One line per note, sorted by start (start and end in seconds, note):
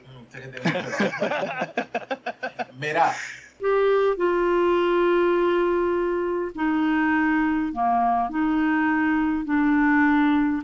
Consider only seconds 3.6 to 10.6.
3.60 4.16 G4
4.16 6.51 F4
6.55 7.72 D#4
7.72 8.29 A#3
8.29 9.44 D#4
9.44 10.62 D4